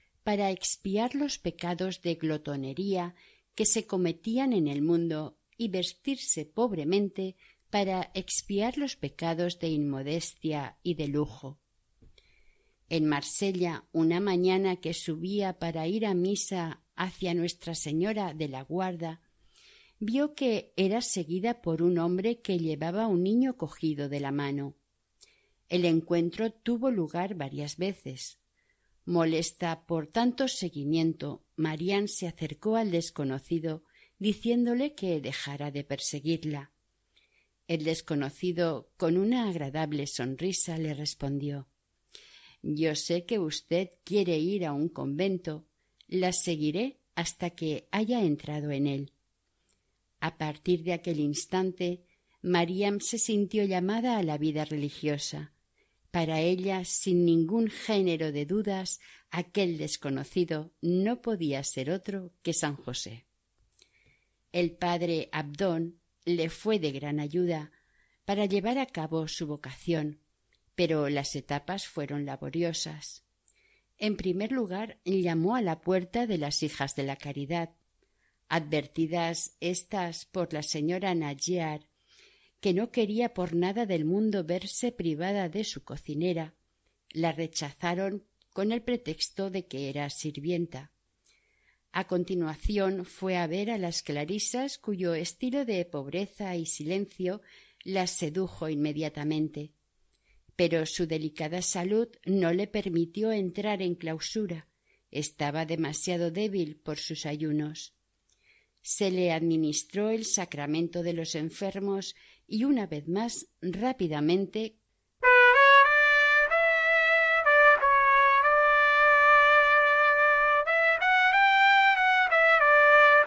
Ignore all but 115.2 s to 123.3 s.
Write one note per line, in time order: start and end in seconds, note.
115.22 115.53 B4
115.53 115.84 C#5
115.84 116.48 D5
116.50 117.44 E5
117.44 117.77 D5
117.80 118.43 C#5
118.43 120.66 D5
120.66 120.98 E5
121.00 121.33 F#5
121.33 121.96 G5
121.96 122.28 F#5
122.30 122.60 E5
122.60 123.24 D5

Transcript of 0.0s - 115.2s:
para expiar los pecados de glotonería que se cometían en el mundo y vestirse pobremente para expiar los pecados de inmodestia y de lujo. En Marsella, una mañana que subía para ir a misa hacia Nuestra Señora de la Guarda, vio que era seguida por un hombre que llevaba un niño cogido de la mano. El encuentro tuvo lugar varias veces. Molesta por tanto seguimiento, Marián se acercó al desconocido diciéndole que dejara de perseguirla. El desconocido, con una agradable sonrisa, le respondió Yo sé que usted quiere ir a un convento. La seguiré hasta que haya entrado en él. A partir de aquel instante, Mariam se sintió llamada a la vida religiosa. Para ella, sin ningún género de dudas, aquel desconocido no podía ser otro que San José. El padre Abdón le fue de gran ayuda para llevar a cabo su vocación, pero las etapas fueron laboriosas. En primer lugar, llamó a la puerta de las hijas de la caridad. Advertidas éstas por la señora Najiar que no quería por nada del mundo verse privada de su cocinera, la rechazaron con el pretexto de que era sirvienta. A continuación fue a ver a las clarisas cuyo estilo de pobreza y silencio las sedujo inmediatamente. Pero su delicada salud no le permitió entrar en clausura. Estaba demasiado débil por sus ayunos. Se le administró el sacramento de los enfermos y una vez más rápidamente,